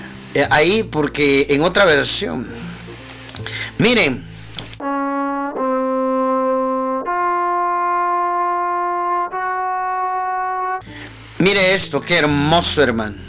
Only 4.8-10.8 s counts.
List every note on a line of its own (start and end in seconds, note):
4.80 5.55 C#4
5.56 7.05 C4
7.05 9.30 F4
9.31 10.81 F#4